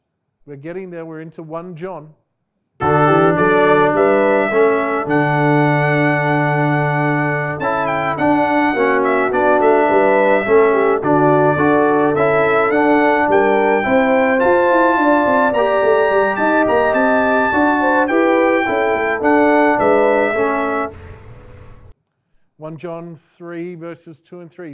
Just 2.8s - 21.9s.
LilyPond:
<<
  \new Staff \with { instrumentName = "trumpet" } { \time 4/4 \tempo 4 = 106 a'4 d''4 e''2 | fis''1~ | fis''8 a''8 g''8 fis''4. e''8 d''8 | e''2~ e''8 d''4.~ |
d''8 e''4 fis''4 g''4.~ | g''8 a''2 ais''4. | a''8 ais''8 a''2 g''4~ | g''4 fis''4 e''2 | }
  \new Staff \with { instrumentName = "horn" } { \time 4/4 fis'8 g'8 a'4 b'4 a'4~ | a'1~ | a'2~ a'8 fis'4.~ | fis'8 b'4 a'8 g'8 fis'4 a'8~ |
a'2~ a'8 ais'4 c''8~ | c''4. d''2~ d''8 | dis''2 d''8 c''8 b'4 | a'2 b'4 a'4 | }
  \new Staff \with { instrumentName = "trombone" } { \time 4/4 d'2. cis'4 | d'1~ | d'8 e'4 d'4 cis'4 d'8~ | d'4. cis'4 d'4 fis'8~ |
fis'8 e'4 d'2 e'8~ | e'8 f'2 g'4.~ | g'2 fis'4 g'4 | e'4 d'2 cis'4 | }
  \new Staff \with { instrumentName = "tuba" } { \time 4/4 d8 e8 fis4 g4 a4 | d1~ | d8 cis'4 d'4 ais4 b8 | a8 g4 a4 d4 d'8~ |
d'8 cis'4 d'4 g4 c'8~ | c'8 f'8 e'8 d'8 c'8 ais8 a8 g8 | dis'8 ais8 c'4 d'4 e'4 | cis'8 a8 d'4 gis4 a4 | }
>>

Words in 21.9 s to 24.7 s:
1 John 3, verses 2 and 3.